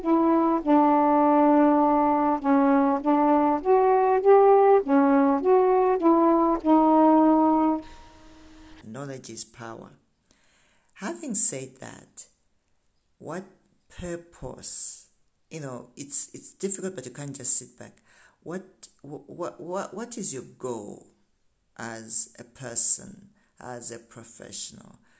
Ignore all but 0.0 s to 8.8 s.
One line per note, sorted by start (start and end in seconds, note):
0.00 0.60 E4
0.62 2.39 D4
2.39 2.99 C#4
3.01 3.61 D4
3.61 4.21 F#4
4.21 4.81 G4
4.82 5.40 C#4
5.40 5.97 F#4
5.97 6.57 E4
6.61 7.81 D#4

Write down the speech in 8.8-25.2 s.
Knowledge is power. Having said that, what purpose? You know it's it's difficult but you can't just sit back. What what what what is your goal as a person as a professional